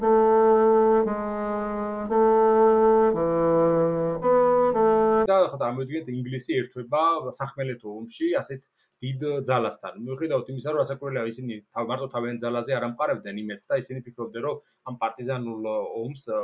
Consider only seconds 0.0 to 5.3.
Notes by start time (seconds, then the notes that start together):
0.00 A3
1.05 G#3
2.08 A3
3.12 E3
4.21 B3
4.73 A3